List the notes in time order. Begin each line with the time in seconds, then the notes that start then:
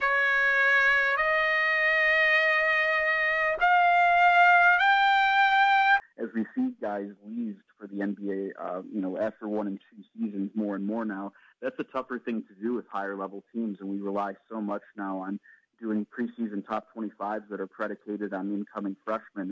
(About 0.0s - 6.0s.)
0.00 C#5
1.16 D#5
3.60 F5
4.78 G5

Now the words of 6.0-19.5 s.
as we see guys leave for the NBA, uh, you know, after one and two seasons more and more now, that's a tougher thing to do with higher level teams. And we rely so much now on doing preseason top 25s that are predicated on incoming freshmen.